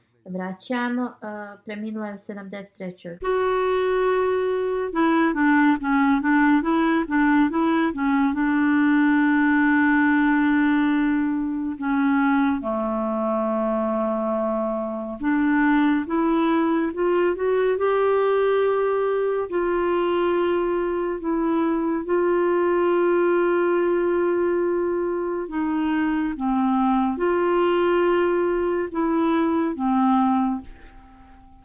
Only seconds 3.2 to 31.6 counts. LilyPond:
\new Staff \with { instrumentName = "clarinet" } { \time 4/4 \tempo 4 = 70 fis'2 e'8 d'8 cis'8 d'8 | e'8 d'8 e'8 cis'8 d'2~ | d'2 cis'4 a4~ | a2 d'4 e'4 |
f'8 fis'8 g'2 f'4~ | f'4 e'4 f'2~ | f'2 dis'4 c'4 | f'2 e'4 c'4 | }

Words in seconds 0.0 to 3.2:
vraćamo. E, preminula je u 73.